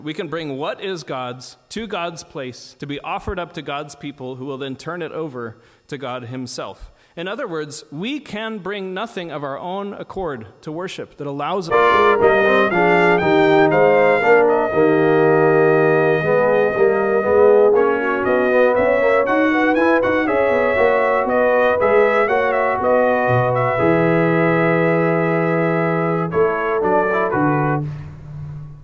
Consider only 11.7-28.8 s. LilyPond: <<
  \new Staff \with { instrumentName = "trumpet" } { \time 4/4 \tempo 4 = 119 d''4 dis''4 f''4 g''4 | f''4. dis''2~ dis''8~ | dis''1 | cis''4 dis''4 e''4 fis''4 |
gis''8 fis''8 e''2 dis''4 | e''4 fis''8 e''8 dis''4. e''8~ | e''1~ | e''4 cis''4 d''4 b'4 | }
  \new Staff \with { instrumentName = "horn" } { \time 4/4 ais'2 gis'4 g'4 | c''4 ais'4 g'2~ | g'4 gis'4 ais'4 gis'4~ | gis'8 fis'4. cis''4. b'8~ |
b'4 cis''2 b'4~ | b'4 cis''4 b'2~ | b'1~ | b'4 a'2. | }
  \new Staff \with { instrumentName = "trombone" } { \time 4/4 f'4 ais8 c'8 d'4 dis'4~ | dis'4 d'4 ais2~ | ais4 b4 ais4 b4 | cis'4. b4 ais8 fis'4 |
e'8 fis'8 gis'4 fis'2 | gis'4 fis'2. | gis'1~ | gis'4 e'4 d'8 e'8 fis'4 | }
  \new Staff \with { instrumentName = "tuba" } { \time 4/4 ais8 gis8 g4 f4 dis4 | gis4 ais4 dis2~ | dis4 gis4 g4 gis4 | ais4 b4 cis'4 dis'4 |
e'8 dis'8 cis'8 b8 ais4 b4 | gis4 ais4 b4 b,4 | e1~ | e4 a4 fis4 d4 | }
>>